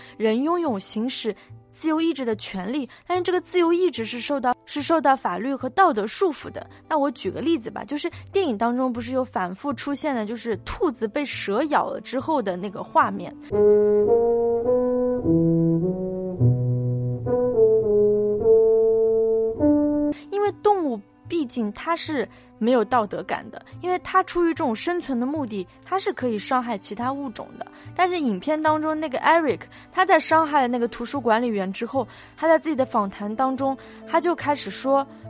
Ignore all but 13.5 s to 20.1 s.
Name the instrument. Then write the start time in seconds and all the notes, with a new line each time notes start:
tuba
13.51 G#3
14.07 A#3
14.64 B3
15.24 E3
15.81 F#3
16.39 B2
17.26 B3
17.53 A3
17.82 G#3
18.40 A3
19.59 D4